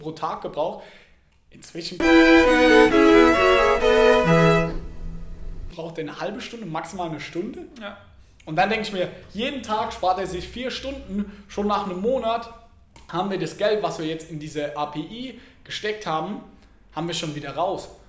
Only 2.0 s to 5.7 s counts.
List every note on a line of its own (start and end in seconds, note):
2.00 2.45 E4
2.00 2.44 E4
2.00 2.68 B4
2.00 2.46 G5
2.44 2.89 B3
2.44 2.90 D#4
2.44 2.90 F#5
2.68 2.90 A4
2.90 3.12 C#4
2.90 3.35 E4
2.90 3.32 G#4
2.90 3.80 E5
3.12 3.35 B3
3.32 3.80 A#3
3.32 3.57 F#4
3.32 3.77 C#5
3.57 3.80 G#4
3.80 4.24 B3
3.80 4.25 A4
3.80 4.69 B4
3.80 4.25 D#5
4.24 4.68 E3
4.24 4.70 G#4
4.24 4.71 E5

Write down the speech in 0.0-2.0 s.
pro Tag gebraucht. Inzwischen